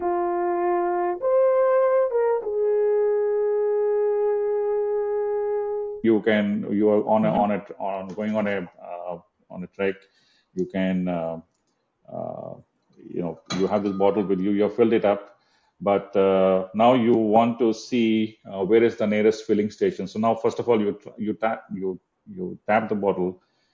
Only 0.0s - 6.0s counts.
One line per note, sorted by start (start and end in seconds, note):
0.00 1.19 F4
1.21 2.10 C5
2.10 2.41 A#4
2.42 6.04 G#4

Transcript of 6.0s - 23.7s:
You can you are on a hmm on a on going on a uh, on a trek. You can uh, uh, you know you have this bottle with you. You have filled it up, but uh, now you want to see uh, where is the nearest filling station. So now, first of all, you you tap you you tap the bottle